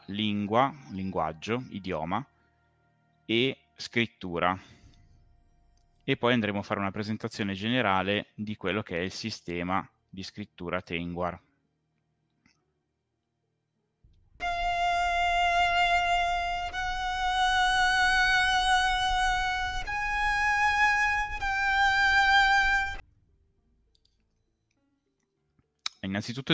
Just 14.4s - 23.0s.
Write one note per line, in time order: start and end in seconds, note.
14.40 16.72 F5
16.72 19.83 F#5
19.86 21.40 G#5
21.40 22.95 G5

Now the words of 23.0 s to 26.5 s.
Innanzitutto